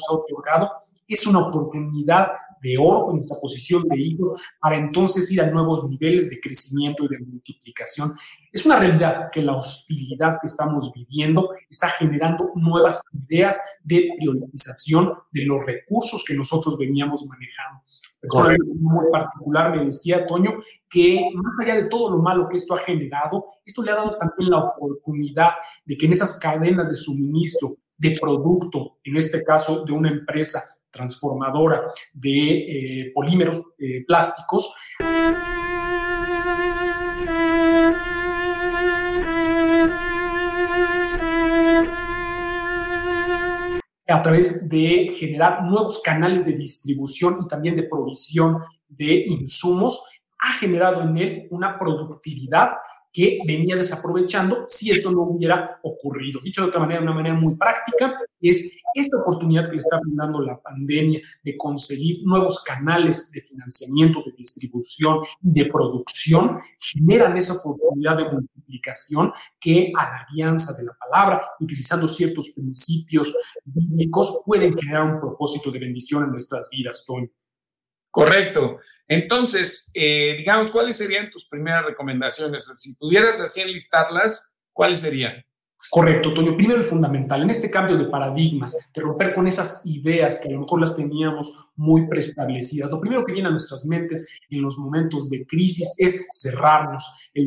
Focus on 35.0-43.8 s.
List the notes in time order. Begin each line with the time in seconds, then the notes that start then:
35.00 E4
35.32 F4
37.26 E4
37.92 F4
39.24 E4
39.88 F4
41.19 E4
41.85 F4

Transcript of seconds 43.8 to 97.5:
a través de generar nuevos canales de distribución y también de provisión de insumos, ha generado en él una productividad que venía desaprovechando si esto no hubiera ocurrido. Dicho de otra manera, de una manera muy práctica, es esta oportunidad que le está brindando la pandemia de conseguir nuevos canales de financiamiento, de distribución, de producción, generan esa oportunidad de multiplicación que a la alianza de la palabra, utilizando ciertos principios bíblicos, pueden generar un propósito de bendición en nuestras vidas, Tony. Correcto. Entonces, eh, digamos, ¿cuáles serían tus primeras recomendaciones? Si pudieras así enlistarlas, ¿cuáles serían? Correcto, Toño. Primero y fundamental, en este cambio de paradigmas, de romper con esas ideas que a lo mejor las teníamos muy preestablecidas. Lo primero que viene a nuestras mentes en los momentos de crisis es cerrarnos, el